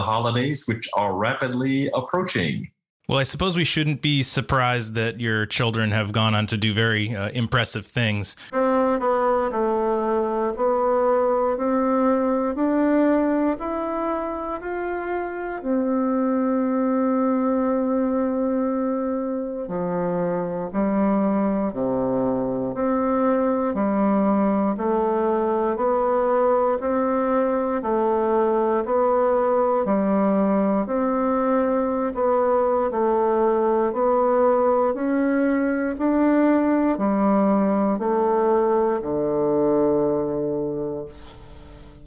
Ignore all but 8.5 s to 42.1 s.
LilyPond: \new Staff \with { instrumentName = "bassoon" } { \time 4/4 \tempo 4 = 59 c'8 b8 a4 b4 c'4 | d'4 e'4 f'4 c'4~ | c'2. f4 | g4 c4 c'4 g4 |
a4 b4 c'4 a4 | b4 g4 c'4~ c'16 b8. | a4 b4 cis'4 d'4 | g4 a4 d2 | }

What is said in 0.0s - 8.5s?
holidays, which are rapidly approaching. Well, I suppose we shouldn't be surprised that your children have gone on to do very uh, impressive things.